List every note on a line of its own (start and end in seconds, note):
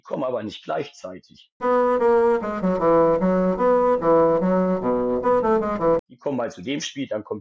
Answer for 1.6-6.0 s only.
1.61 1.99 B3
1.99 2.39 A#3
2.41 2.61 G#3
2.61 2.78 F#3
2.78 3.18 E3
3.20 3.56 F#3
3.56 3.96 B3
4.00 4.40 E3
4.40 4.80 F#3
4.80 5.20 B2
5.22 5.42 B3
5.42 5.59 A3
5.59 5.79 G#3
5.79 5.99 E3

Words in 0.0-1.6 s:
kommen aber nicht gleichzeitig.